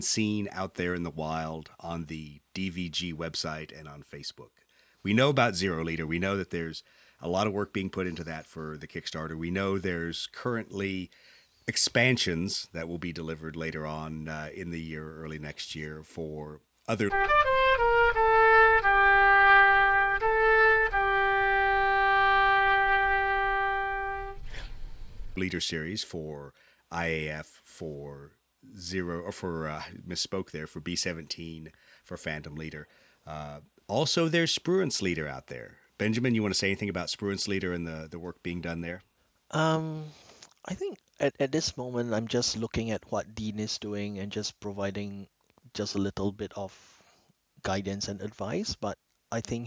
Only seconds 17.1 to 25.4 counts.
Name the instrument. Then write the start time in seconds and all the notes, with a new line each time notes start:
oboe
17.10 G4
17.28 D5
17.44 C5
17.78 A#4
18.14 A4
18.82 G4
20.20 A4
20.92 G4